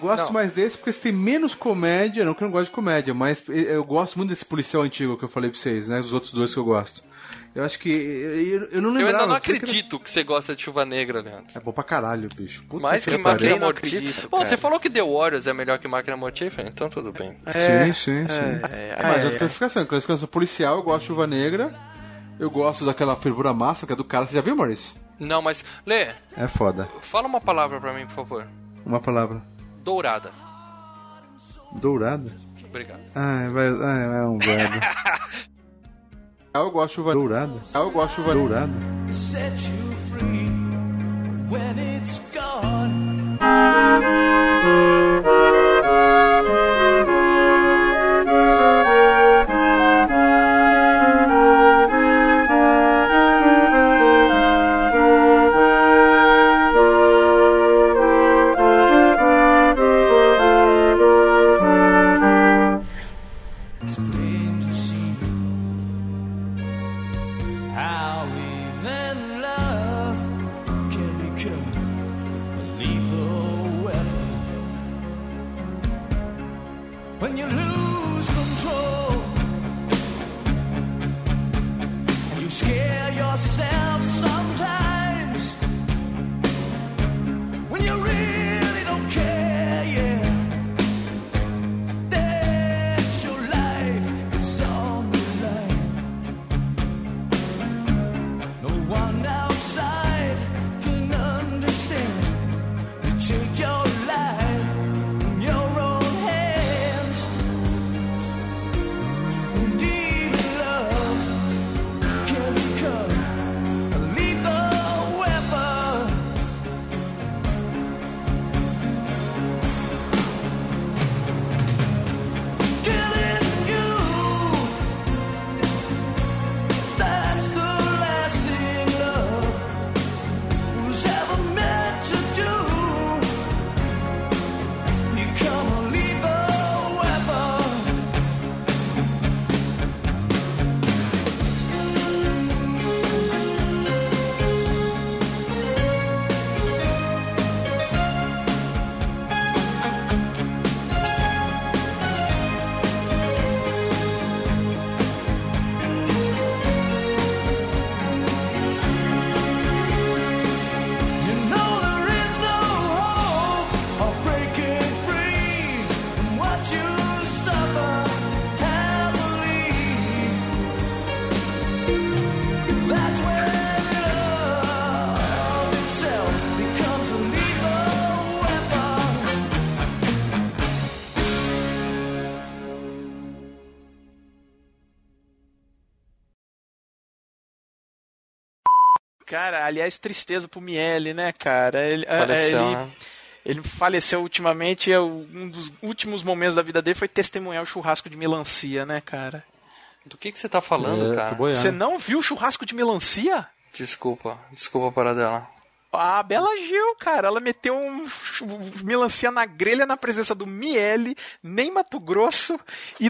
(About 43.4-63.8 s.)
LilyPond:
<<
  \new Staff \with { instrumentName = "flute" } { \time 4/4 \tempo 4 = 99 gis'8 ais'8 c''4 cis''4 dis''4 | f''4 dis''4 cis''4. dis''8 | f''4 g''4 gis''8 fis''8 f''4~ | f''4 g''4 gis''2 |
g''2 f''2 | g''2 d''2 | c''4 f''2 dis''4 | f''8 dis''8 d''2 ais'4 | }
  \new Staff \with { instrumentName = "oboe" } { \time 4/4 dis'4 gis'2 ais'8 c''8 | cis''4 c''4 gis'2 | cis''2 c''4 gis'4~ | gis'4 ais'4 gis'4 ais'4~ |
ais'4 c''2 ais'4~ | ais'1 | g'4 c''4 d''4 c''4~ | c''4 ais'4 a'4 g'4 | }
  \new Staff \with { instrumentName = "clarinet" } { \time 4/4 c'8 cis'8 dis'4 f'4 fis'4 | gis'4. fis'8 f'4. fis'8 | gis'4 ais'4 dis'4 cis'4~ | cis'2 dis'4 ais4 |
dis'2. d'4 | dis'2 f'2 | e'4 f'4 d'4 g'4 | f'2 d'2 | }
  \new Staff \with { instrumentName = "bassoon" } { \time 4/4 gis2 f4 dis4 | cis4 gis4 cis2 | cis'8 c'8 ais4 gis4 cis4 | cis'8 c'8 ais4 c'4 d'4 |
dis'8 d'8 c'8 ais8 gis4 ais4 | dis2 ais2~ | ais4 a8 d'8 b4 c'8 ais8 | a4 ais4 fis4 g4 | }
>>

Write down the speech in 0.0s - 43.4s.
gosto Não. mais desse porque esse tem menos comédia, não que eu não gosto de comédia, mas eu gosto muito desse policial antigo que eu falei pra vocês, né? Dos outros dois que eu gosto. Eu acho que. Eu, eu não Eu lembrava. ainda não pensei que acredito que você gosta de Chuva Negra, Leandro. É bom pra caralho, bicho. Puta Mais que pariu. Máquina Mortífera. acredito, Bom, cara. você falou que The Warriors é melhor que Máquina Mortífera, então tudo bem. Sim, sim, sim. É, É, mas é, outra classificação. Classificação policial, eu gosto de Chuva Negra. Eu gosto daquela fervura massa que é do cara. Você já viu, Maurício? Não, mas, Lê, É foda. fala uma palavra pra mim, por favor. Uma palavra. Dourada. Dourada? Obrigado. Ai, vai. Ai, é um. Ah, eu gosto de chuva dourada. Ah, eu gosto de chuva dourada. set you free. When it's gone,